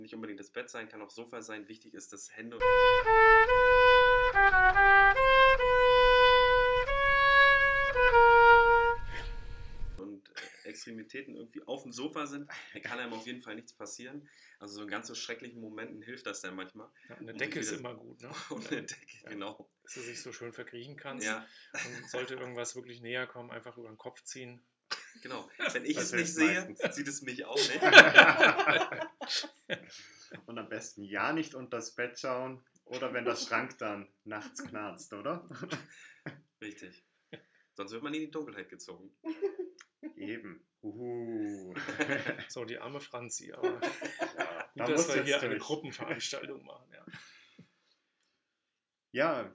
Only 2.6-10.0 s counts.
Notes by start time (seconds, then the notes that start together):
2.60 B4
3.05 A4
3.47 B4
4.34 G4
4.51 F#4
4.74 G4
5.15 C5
5.58 B4
6.86 C#5
7.94 B4
8.11 A#4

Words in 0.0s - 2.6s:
nicht unbedingt das Bett sein, kann auch Sofa sein. Wichtig ist, dass Hände